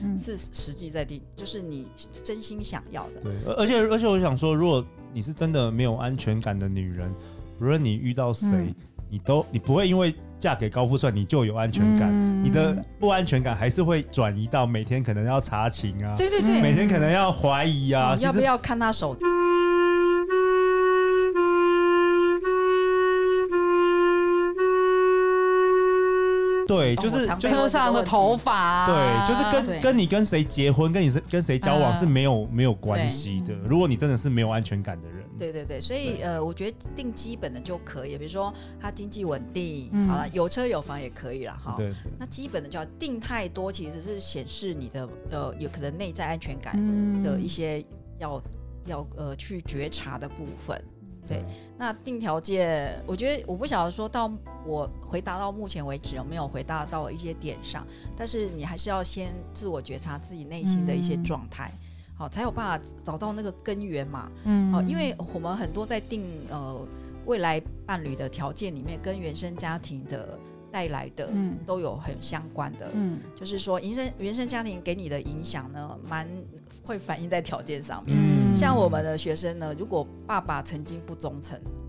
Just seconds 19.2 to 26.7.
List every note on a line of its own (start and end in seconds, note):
19.20 20.26 F4
20.26 21.32 F#4
21.32 22.39 F4
22.40 23.47 F#4
23.48 24.54 F4
24.54 26.67 F#4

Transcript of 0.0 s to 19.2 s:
是实际在定？就是你。真心想要的，对，而且而且我想说，如果你是真的没有安全感的女人，不论你遇到谁，嗯、你都你不会因为嫁给高富帅，你就有安全感，嗯、你的不安全感还是会转移到每天可能要查寝啊，对对对，每天可能要怀疑啊，要不要看他手机？